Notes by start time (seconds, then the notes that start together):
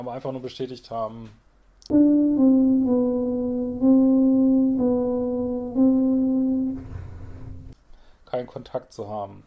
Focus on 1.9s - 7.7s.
1.90 D4
2.37 C4
2.85 B3
3.80 C4
4.78 B3
5.75 C4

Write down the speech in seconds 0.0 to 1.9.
aber einfach nur bestätigt haben,